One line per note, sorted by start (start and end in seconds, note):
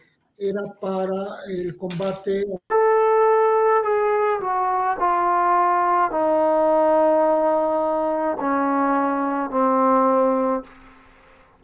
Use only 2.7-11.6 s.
2.70 3.83 A4
3.83 4.39 G#4
4.40 4.97 F#4
4.99 6.11 F4
6.11 8.37 D#4
8.39 9.50 C#4
9.50 10.63 C4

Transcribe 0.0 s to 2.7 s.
era para el combate